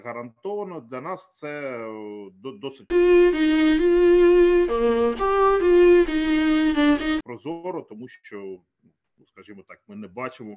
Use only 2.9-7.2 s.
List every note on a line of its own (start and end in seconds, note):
2.90 3.32 F4
3.32 3.78 D#4
3.78 4.68 F4
4.68 5.14 A#3
5.19 5.60 G4
5.60 6.06 F4
6.07 6.74 D#4
6.74 6.97 D4
7.00 7.21 D#4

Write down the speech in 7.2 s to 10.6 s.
прозоро, тому що, ну скажімо так, ми не бачимо